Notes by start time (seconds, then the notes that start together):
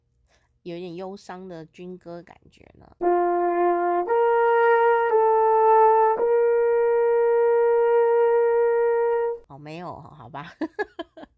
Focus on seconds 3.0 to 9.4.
3.01 F4
4.07 A#4
5.10 A4
6.18 A#4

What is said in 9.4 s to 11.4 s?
哦，没有，好吧。